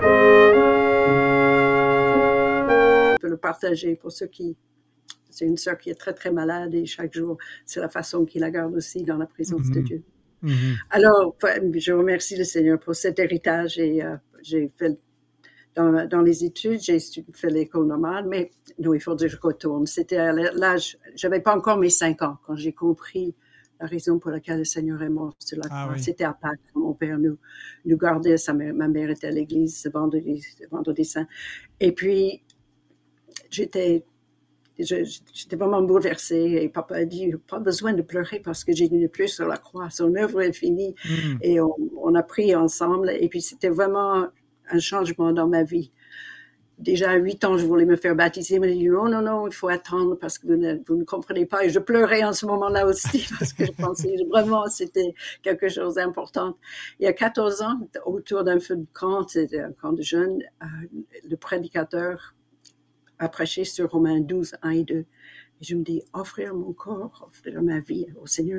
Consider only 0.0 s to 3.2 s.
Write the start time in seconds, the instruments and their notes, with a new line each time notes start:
0.00 tuba G#3, trombone C4, horn G#4, trumpet D#5
0.52 trombone C#4, tuba C#4, trumpet F5
1.06 tuba C#3
2.13 tuba C#4
2.67 tuba A#3, horn A#4, trumpet G5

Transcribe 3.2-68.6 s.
peut le partager pour ceux qui J'ai une sœur qui est très, très malade et chaque jour, c'est la façon qu'il la garde aussi dans la présence de. Dieu. Alors, je remercie le Seigneur pour cet héritage et euh, j'ai fait dans, dans les études, j'ai fait l'école normale, mais non, il faut dire que je retourne. C'était à l'âge, j'avais pas encore mes cinq ans quand j'ai compris la raison pour laquelle le Seigneur est mort sur la Ah croix. oui. C'était à Pâques. Mon père nous, nous gardait, sa mère, ma mère était à l'église ce vendredi, vendredi saint. Et puis, j'étais, j'étais vraiment bouleversée et papa a dit, pas besoin de pleurer parce que j'ai n'est plus sur la croix. Son œuvre est finie Mhm. et on, on a pris ensemble. Et puis, c'était vraiment un changement dans ma vie. Déjà à huit ans, je voulais me faire baptiser, mais il dit non, non, non, il faut attendre parce que vous ne, vous ne comprenez pas. Et je pleurais en ce moment-là aussi parce que je pensais vraiment c'était quelque chose d'important. Il y a 14 ans, autour d'un feu de camp, c'était un camp de jeunes, euh, le prédicateur a prêché sur Romains 12, 1 et 2. Et je me dis, offrir mon corps, offrir ma vie au Seigneur,